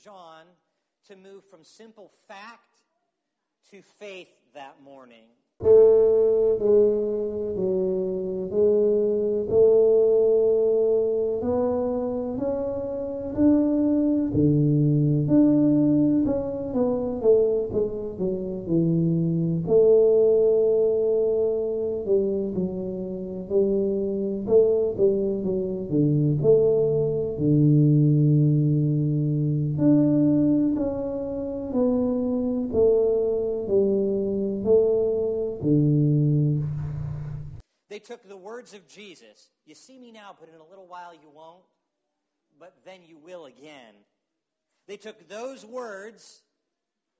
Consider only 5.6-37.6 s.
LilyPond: \new Staff \with { instrumentName = "tuba" } { \time 4/4 \tempo 4 = 62 a4 gis4 fis4 gis4 | a2 b4 cis'4 | d'4 d4 d'4 cis'8 b8 | a8 gis8 fis8 e4 a4.~ |
a4 g8 fis4 g4 a8 | g8 fis8 d8 a4 d4.~ | d4 d'4 cis'4 b4 | a4 g4 a4 d4 | }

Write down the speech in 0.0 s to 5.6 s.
John to move from simple fact to faith that morning.